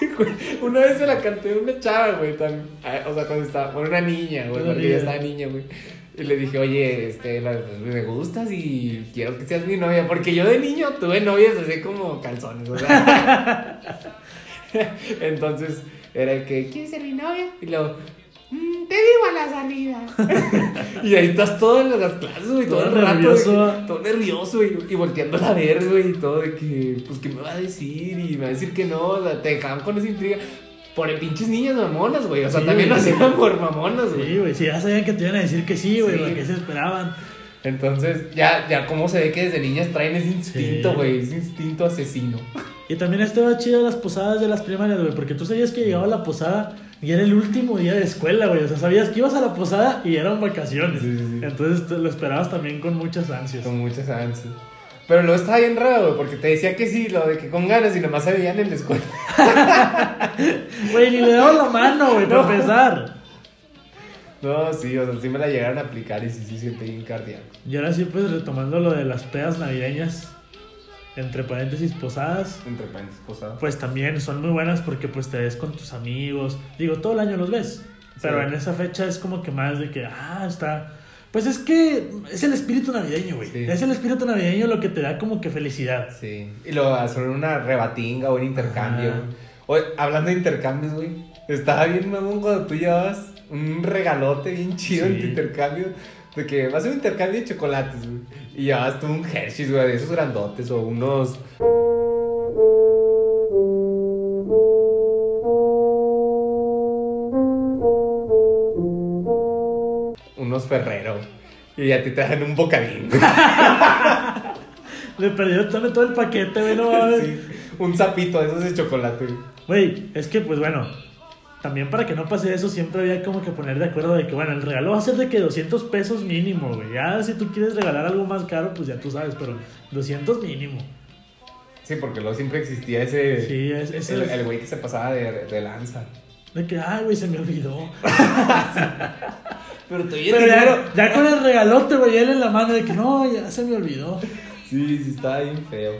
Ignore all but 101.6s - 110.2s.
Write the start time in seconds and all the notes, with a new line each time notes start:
101.60 A#3
102.55 A3
103.50 G3
104.48 A3
105.42 A#3
107.31 C4
107.80 A#3
108.27 A3
108.76 F3
109.25 A#3